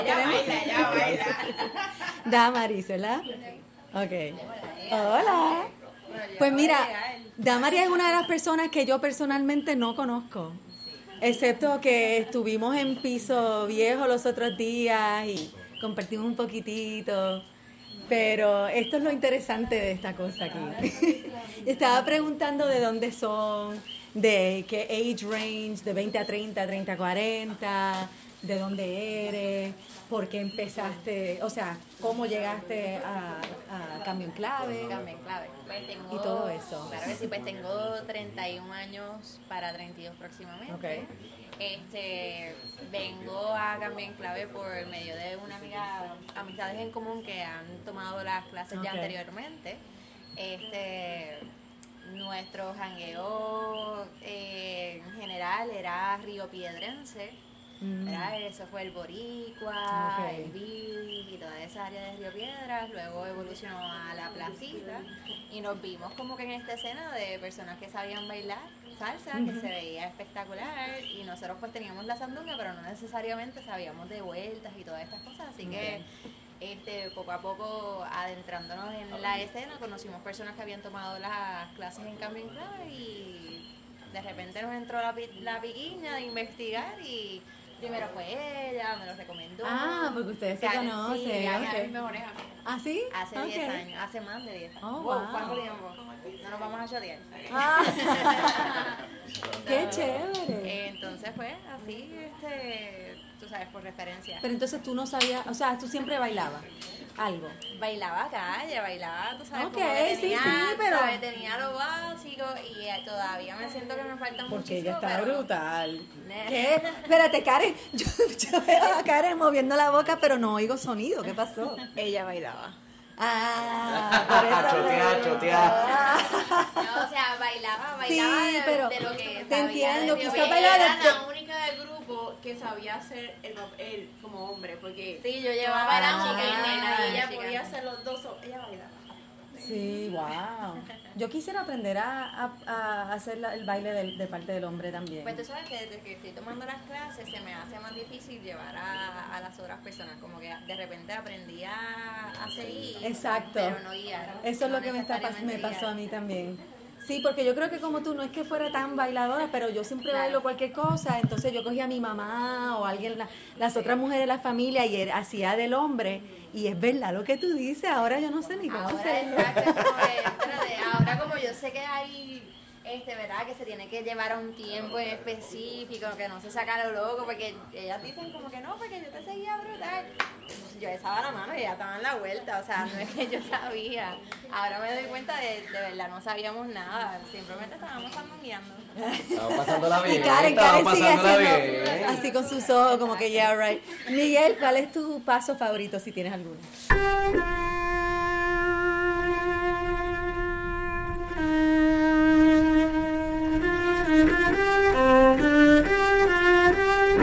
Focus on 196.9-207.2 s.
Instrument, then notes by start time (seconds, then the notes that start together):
cello
196.90 G4
197.35 F4
201.37 D#4
203.61 F4
204.05 D#4
204.30 F4
204.53 G4
204.93 C4
205.40 D4
205.86 G4
206.27 F4
206.73 G4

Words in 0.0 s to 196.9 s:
Ella baila, ella baila. Damaris, ¿verdad? Ok. Hola. Pues mira, Damaris es una de las personas que yo personalmente no conozco. Excepto que estuvimos en piso viejo los otros días y compartimos un poquitito. Pero esto es lo interesante de esta cosa aquí. Estaba preguntando de dónde son, de qué age range, de 20 a 30, 30 a 40, de dónde eres, por qué empezaste, o sea, cómo llegaste a, a Cambio en Clave. Cambio en clave. Pues tengo, Y todo eso. Claro que sí, pues tengo 31 años para 32 próximamente. Ok. Este, vengo a Cambio en Clave por medio de una amiga, amistades en común que han tomado las clases ya anteriormente. Este, nuestro jangueo eh, en general era Río Piedrense. Mm. Eso fue el Boricua, el Bill y toda esa área de Río Piedras. Luego evolucionó a la placita y nos vimos como que en esta escena de personas que sabían bailar salsa, que se veía espectacular. Y nosotros pues teníamos la sandunga, pero no necesariamente sabíamos de vueltas y todas estas cosas. Así que este, poco a poco adentrándonos en la escena, conocimos personas que habían tomado las clases en en clave y de repente nos entró la, la piquiña de investigar y primero fue ella, me lo recomendó. Ah, porque ustedes se Karen, conocen, Sí, ella ok. es mis mejores amigas. ¿Ah, sí? Hace Ok. 10 años, hace más de 10 años. Oh, Wow, wow. ¿Cuánto tiempo? No nos vamos a chotear. Ah. Qué chévere. Entonces fue así, este, tú sabes, por referencia. Pero entonces tú no sabías, o sea, tú siempre bailabas algo. Bailaba calle, bailaba, tú sabes, Ok, como que sí, tenía, sí, pero- ¿sabes? tenía lo básico y eh, todavía me siento que me falta Porque muchísimo. ella está pero- brutal. ¿Qué? Espérate, Karen. Yo, yo veo a Karen moviendo la boca, pero no oigo sonido. ¿Qué pasó? Ella bailaba. Ah, por eso. Chotea, chotea. No, o sea, bailaba, Sí, bailaba de, pero de lo que te sabía entiendo, de quizás bailaba de- Era la única del grupo que sabía hacer el papel como hombre, porque Sí, yo llevaba la y chica, nena, y ella chica. podía hacer los dos, ella bailaba. Sí, wow. Yo quisiera aprender a, a- a hacer la- el baile del- de, parte del hombre también. Pues tú sabes que desde que estoy tomando las clases se me hace más difícil llevar a, a las otras personas, como que de repente aprendí a, a seguir, Exacto. pero no guiar. Eso es no lo que me, está, me pasó a mí también. Sí, porque yo creo que como tú no es que fuera tan bailadora, pero yo siempre bailo cualquier cosa, entonces yo cogía a mi mamá o alguien, la- las otras mujeres de la familia y hacía del hombre. Y es verdad lo que tú dices, ahora yo no sé ni cómo Ahora, hacerlo. exacto, como que, espérate, ahora como yo sé que hay, este, ¿verdad? Que se tiene que llevar a un tiempo en específico, que no se saca lo loco, porque ellas dicen como que no, porque yo te seguía brutal. Yo estaba la mano y ya estaba en la vuelta, o sea, no es que yo sabía. Ahora me doy cuenta de, de verdad, no sabíamos nada, simplemente estábamos sandungueando. Estamos pasándola Y bien. Karen, estamos Karen sigue haciendo así con sus ojos, como que yeah, right. Miguel, ¿cuál es tu paso favorito si tienes alguno?